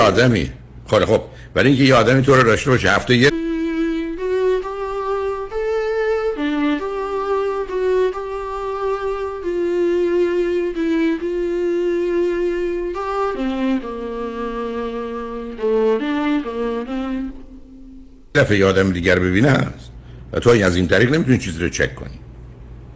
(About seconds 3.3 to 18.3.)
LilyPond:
\new Staff \with { instrumentName = "viola" } { \time 4/4 \tempo 4 = 137 e'2 fis'4 g'4~ | g'4 a'2 d'4 | g'2 fis'4 g'4~ | g'2 f'2~ |
f'4 e'4 f'2~ | f'2 g'4 c'4 | ais1 | a4 d'4 ais4 c'4 | }